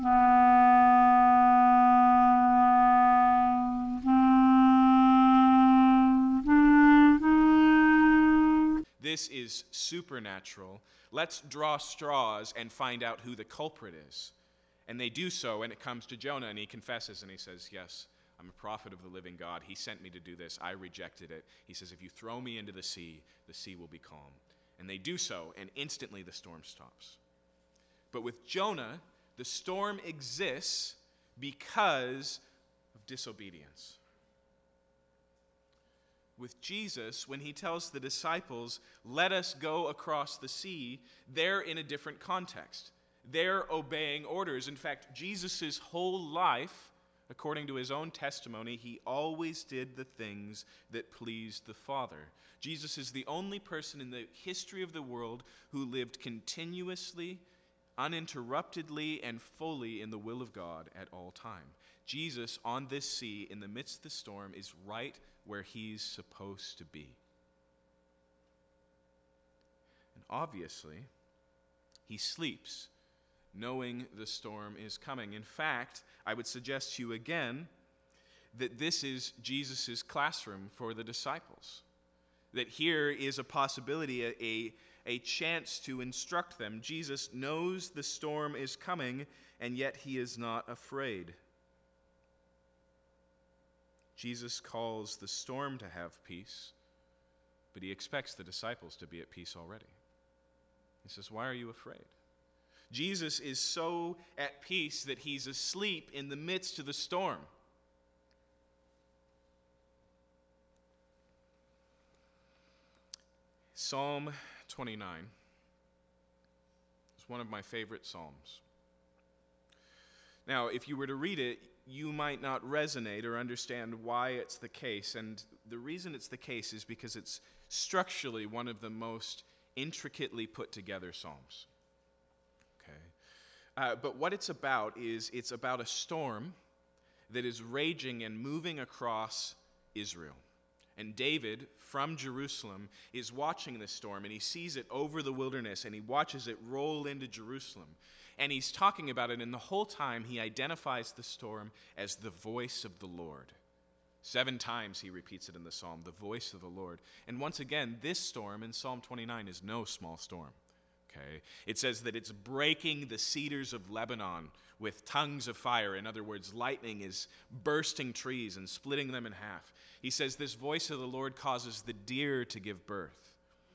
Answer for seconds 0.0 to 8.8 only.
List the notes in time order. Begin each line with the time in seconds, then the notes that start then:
0.00 B3
4.03 C4
6.43 D4
7.19 D#4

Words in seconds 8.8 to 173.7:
This is supernatural. Let's draw straws and find out who the culprit is. And they do so, and it comes to Jonah, and he confesses and he says, Yes, I'm a prophet of the living God. He sent me to do this. I rejected it. He says, If you throw me into the sea, the sea will be calm. And they do so, and instantly the storm stops. But with Jonah, the storm exists because of disobedience with Jesus when he tells the disciples, Let us go across the sea, they're in a different context. They're obeying orders. In fact, Jesus' whole life, according to his own testimony, he always did the things that pleased the Father. Jesus is the only person in the history of the world who lived continuously, uninterruptedly, and fully in the will of God at all time. Jesus on this sea in the midst of the storm is right where he's supposed to be. And obviously, he sleeps knowing the storm is coming. In fact, I would suggest to you again that this is Jesus' classroom for the disciples. That here is a possibility, a, a, a chance to instruct them. Jesus knows the storm is coming, and yet he is not afraid. Jesus calls the storm to have peace, but he expects the disciples to be at peace already. He says, Why are you afraid? Jesus is so at peace that he's asleep in the midst of the storm. Psalm 29 is one of my favorite Psalms. Now, if you were to read it, you might not resonate or understand why it's the case. And the reason it's the case is because it's structurally one of the most intricately put together Psalms. Uh, but what it's about is it's about a storm that is raging and moving across Israel. And David from Jerusalem is watching this storm and he sees it over the wilderness and he watches it roll into Jerusalem. And he's talking about it, and the whole time he identifies the storm as the voice of the Lord. Seven times he repeats it in the psalm, the voice of the Lord. And once again, this storm in Psalm 29 is no small storm. Okay? It says that it's breaking the cedars of Lebanon with tongues of fire. In other words, lightning is bursting trees and splitting them in half. He says, This voice of the Lord causes the deer to give birth.